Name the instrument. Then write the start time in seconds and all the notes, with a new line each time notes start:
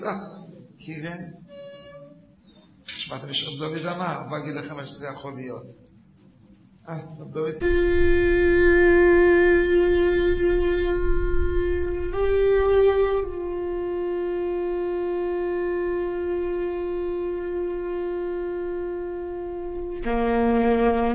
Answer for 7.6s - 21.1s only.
viola
7.61 F4
12.12 G4
13.23 F4
20.04 A#3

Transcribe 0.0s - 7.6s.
אה, קירן. שמעתם שרב דוד אמר, בוא אגיד לכם מה שזה יכול להיות. אה, רב דוד